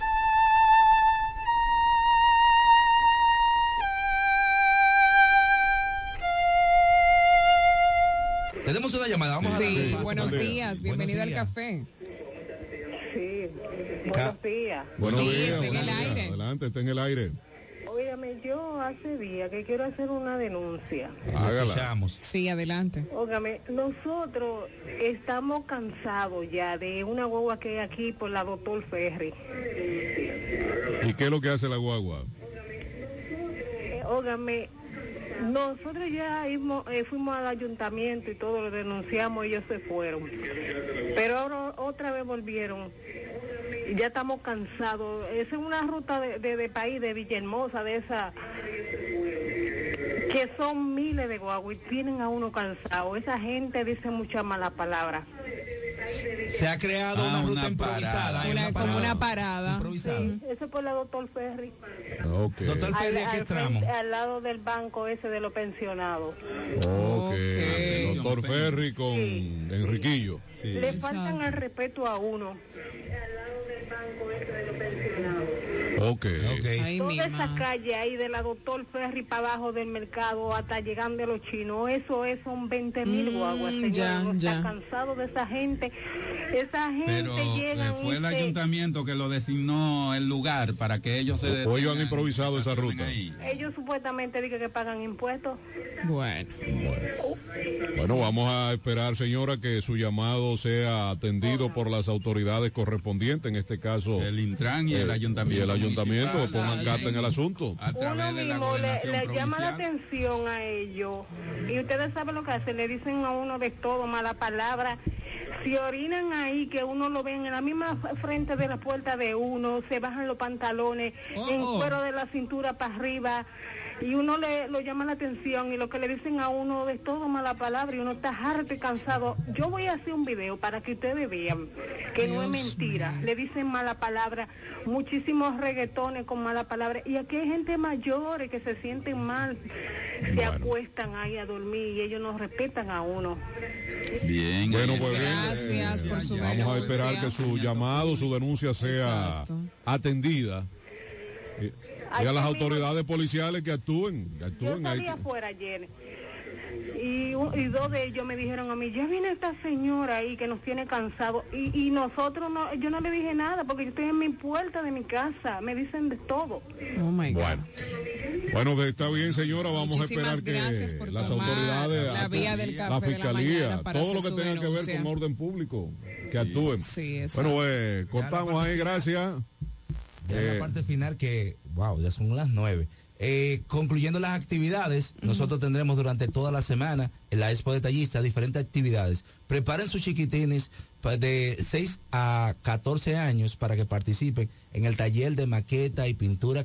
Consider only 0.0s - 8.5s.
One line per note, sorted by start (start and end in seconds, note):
0.00 1.45 A5
1.45 3.80 A#5
3.80 6.16 G5
6.20 8.52 F5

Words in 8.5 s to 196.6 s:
Tenemos una llamada, vamos a Sí, darle paso. buenos Buenos días, bienvenido al días. café. Sí, buenos días. Buenos Sí, días, está en el aire. Adelante, está en el aire. Óigame, yo hace días que quiero hacer una denuncia. Hágala. Sí, adelante. Óigame, nosotros estamos cansados ya de una guagua que hay aquí por la doctor Ferry. ¿Y qué es lo que hace la guagua? Eh, Óigame, nosotros ya eh, fuimos al ayuntamiento y todo lo denunciamos, ellos se fueron. Pero ahora otra vez volvieron. Y Ya estamos cansados. Esa es una ruta de, de- de país, de Villahermosa, de esa, que son miles de guaguas y tienen a uno cansado. Esa gente dice muchas malas palabras. Se ha creado Ah, una ruta una improvisada. parada. Una, como una parada. improvisada. Sí, eso es por la doctor Ferry. Ok. Doctor Ferry, ¿a qué al, tramo? frente- al lado del banco ese de los pensionados. Ok. El doctor Ferry con Sí. Enriquillo. Le faltan el respeto a uno. Ok. Ay, Toda esa calle ahí de la doctor Ferry para abajo del mercado hasta llegando a los chinos, eso es, son 20 mil Mm, guaguas, señor. ya, Uno está ya. cansado de esa gente. Esa gente Pero eh, llega fue el ayuntamiento que lo designó el lugar para que ellos se O ellos han improvisado esa ruta. ahí. Ellos supuestamente dicen que pagan impuestos. Bueno. Bueno, vamos a esperar, señora, que su llamado sea atendido por las autoridades correspondientes, en este caso El Intran y el eh, ayuntamiento Y el ayuntamiento municipal. pongan carta en el asunto. A Uno través de la mismo le, llama la atención a ellos. Y ustedes saben lo que hacen, le dicen a uno de todo, mala palabra. Si orinan ahí, que uno lo ven en la misma frente de la puerta de uno, se bajan los pantalones, Oh, en oh. cuero de la cintura para arriba, y uno le lo llama la atención, y lo que le dicen a uno de todo, mala palabra, y uno está harto y cansado. Yo voy a hacer un video para que ustedes vean que no es mentira. Le dicen mala palabra, muchísimos reggaetones con mala palabra. Y aquí hay gente mayores que se sienten mal, se acuestan ahí a dormir y ellos no respetan a uno. Bien. Bueno, pues. Gracias eh, por su Vamos a esperar que su llamado, su denuncia sea Exacto. atendida. Y, a las autoridades policiales que actúen, que Yo actúen. Salí afuera ayer y, y dos de ellos me dijeron a mí, ya viene esta señora ahí que nos tiene cansado y, y nosotros no, yo no le dije nada porque yo estoy en mi puerta de mi casa, me dicen de todo. Oh my God. Bueno. Bueno, está bien, señora. Vamos Muchísimas a esperar que las autoridades, la vía del café la fiscalía, todo lo que tenga que ver con orden público, que actúen. Sí, bueno, pues cortamos ahí, gracias. Ya en Eh, la parte final que, wow, ya son las nueve. Eh, concluyendo las actividades, nosotros tendremos durante toda la semana en la Expo Detallista diferentes actividades. Preparen sus chiquitines de 6 a 14 años para que participen en el taller de maqueta y pintura